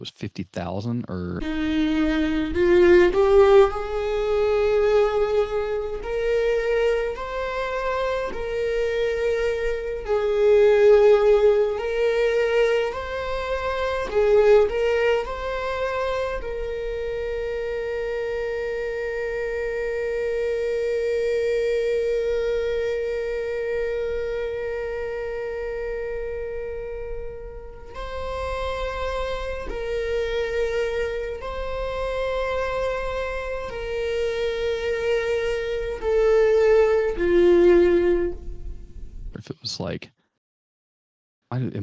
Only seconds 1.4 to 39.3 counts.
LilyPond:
\new Staff \with { instrumentName = "viola" } { \time 4/4 \tempo 4 = 52 dis'4 f'8 g'8 gis'2 | ais'4 c''4 ais'4. gis'8~ | gis'4 ais'4 c''4 gis'8 ais'8 | c''4 ais'2.~ |
ais'1~ | ais'2. c''4~ | c''8 ais'4. c''2 | ais'2 a'4 f'4 | }